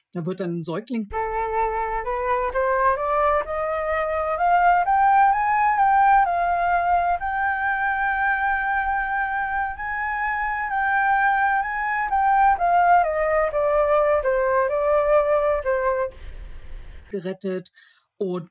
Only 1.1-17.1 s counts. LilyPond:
\new Staff \with { instrumentName = "flute" } { \time 4/4 \tempo 4 = 128 a'2 b'4 c''4 | d''4 dis''2 f''4 | g''4 gis''4 g''4 f''4~ | f''4 g''2.~ |
g''2~ g''8 gis''4.~ | gis''8 g''2 gis''4 g''8~ | g''8 f''4 dis''4 d''4. | c''4 d''2 c''4 | }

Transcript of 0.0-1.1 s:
Da wird dann ein Säugling